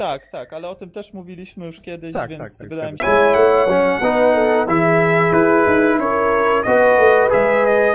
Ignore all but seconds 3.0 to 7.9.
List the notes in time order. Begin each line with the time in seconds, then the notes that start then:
3.00 G#3 E4 C#5 G#5
3.34 A3 F#5
3.66 F#3 C#4
4.01 B3 D#4 B4
4.33 A4
4.67 E3 E4 G#4 E5
5.31 E4 B4
5.66 D#4
5.98 C#4 A#4 C#5
6.63 B3 F#4 B4 D#5
6.98 A3
7.29 G#3 G#4 E5
7.65 D#5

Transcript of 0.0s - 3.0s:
Tak, tak, ale o tym też mówiliśmy już kiedyś, tak, więc tak, tak, wydaje mi